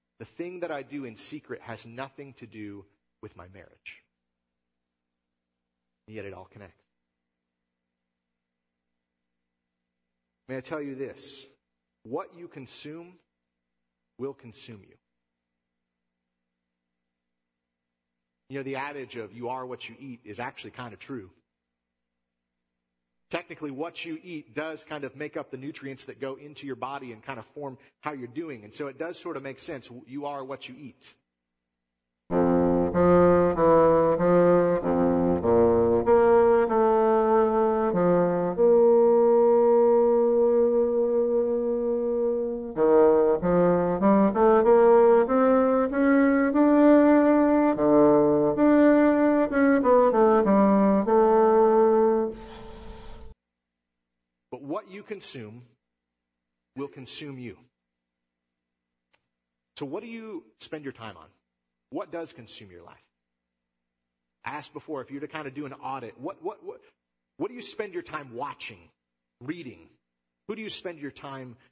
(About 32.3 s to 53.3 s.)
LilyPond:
\new Staff \with { instrumentName = "bassoon" } { \time 4/4 \tempo 4 = 96 f,4 f4 e4 f4 | f,4 ais,4 ais4 a4~ | a4 f4 ais2~ | ais1~ |
ais8. dis4 f4 g8 a8 ais16~ | ais8. c'4 cis'4 d'4~ d'16~ | d'8. d4~ d16 d'4. cis'8 | b8 a8 g4 a2 | }